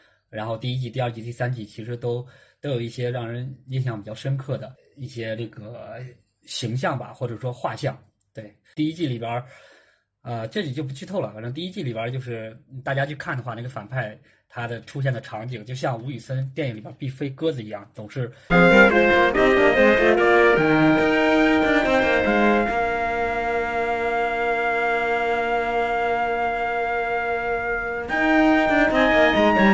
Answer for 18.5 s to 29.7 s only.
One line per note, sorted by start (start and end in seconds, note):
18.50 18.69 F3
18.50 18.90 C4
18.50 18.70 G#4
18.50 18.90 F5
18.71 18.88 G3
18.71 18.91 A#4
18.88 19.09 G#3
18.88 19.32 F4
18.88 19.31 C5
18.88 19.34 C5
19.13 19.34 A#3
19.33 19.57 C4
19.33 19.54 D#4
19.33 19.74 G4
19.33 20.16 D#5
19.55 19.77 A#3
19.55 19.75 D4
19.74 19.98 G#3
19.74 19.96 C4
19.74 20.15 C5
19.96 20.18 A3
19.96 20.59 F4
20.15 20.57 A#3
20.15 21.82 A#4
20.15 20.56 D5
20.56 20.98 D#3
20.56 22.67 D#4
20.56 22.23 G5
20.99 21.61 D#4
21.64 21.85 D4
21.84 22.02 C4
21.84 22.65 C5
22.02 22.23 A#3
22.24 22.67 G#3
22.24 28.07 F5
22.65 28.08 A#3
22.65 28.09 D4
22.65 28.90 A#4
28.08 28.69 D#4
28.08 29.73 D#4
28.08 28.92 G5
28.69 28.90 D4
28.91 29.11 C4
28.91 29.54 D#5
28.91 29.35 G#5
29.12 29.33 A#3
29.35 29.56 G#3
29.35 29.73 A#5
29.55 29.73 G3
29.55 29.73 C#5